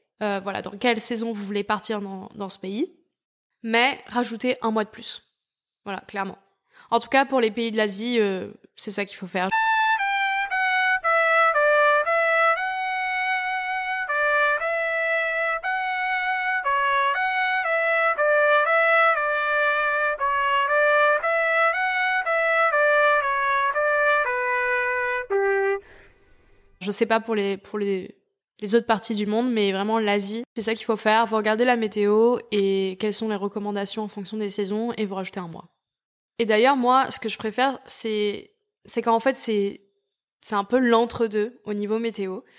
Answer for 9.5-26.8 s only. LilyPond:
\new Staff \with { instrumentName = "trumpet" } { \time 4/4 \tempo 4 = 118 a''4 g''4 fis''4 e''4 | d''4 e''4 fis''2~ | fis''4 d''4 e''2 | fis''2 cis''4 fis''4 |
e''4 d''4 e''4 d''4~ | d''4 cis''4 d''4 e''4 | fis''4 e''4 d''4 cis''4 | d''4 b'2 g'4 | }